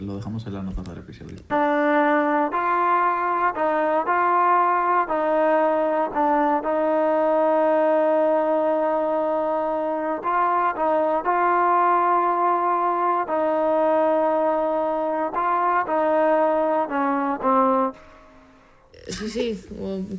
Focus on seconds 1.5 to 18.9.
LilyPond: \new Staff \with { instrumentName = "trombone" } { \time 4/4 \tempo 4 = 117 d'2 f'2 | dis'4 f'2 dis'4~ | dis'4 d'4 dis'2~ | dis'1~ |
dis'4 f'4 dis'4 f'4~ | f'2. dis'4~ | dis'2. f'4 | dis'2 cis'4 c'4 | }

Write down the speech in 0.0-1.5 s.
lo dejamos en las notas del episodio.